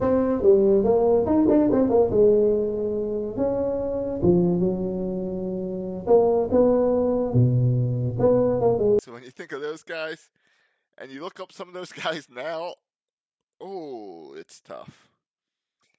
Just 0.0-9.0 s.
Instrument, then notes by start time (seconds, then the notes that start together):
tuba
0.00 C4
0.42 G3
0.84 A#3
1.26 D#4
1.49 D4
1.72 C4
1.89 A#3
2.11 G#3
3.37 C#4
4.22 F3
4.59 F#3
6.06 A#3
6.51 B3
7.33 B2
8.19 B3
8.60 A#3
8.79 G#3